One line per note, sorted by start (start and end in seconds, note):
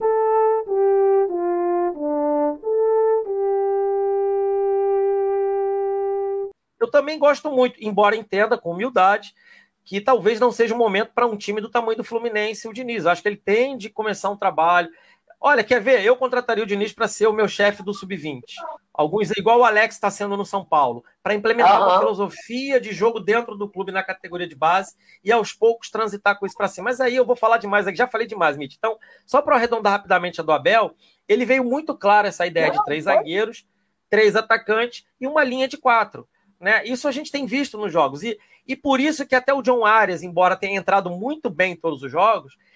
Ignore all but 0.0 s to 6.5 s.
0.00 0.66 A4
0.66 1.29 G4
1.29 1.94 F4
1.94 2.59 D4
2.62 3.25 A4
3.25 6.51 G4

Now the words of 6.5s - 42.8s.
Eu também gosto muito, embora entenda com humildade que talvez não seja o momento para um time do tamanho do Fluminense o Diniz. acho que ele tem de começar um trabalho. Olha, quer ver? Eu contrataria o Diniz para ser o meu chefe do sub-20. Alguns, igual o Alex está sendo no São Paulo, para implementar uhum. uma filosofia de jogo dentro do clube na categoria de base e aos poucos transitar com isso para cima. Mas aí eu vou falar demais aqui, já falei demais, Mitch. Então, só para arredondar rapidamente a do Abel, ele veio muito claro essa ideia de três zagueiros, três atacantes e uma linha de quatro. Né? Isso a gente tem visto nos jogos. E, e por isso que até o John Arias, embora tenha entrado muito bem em todos os jogos,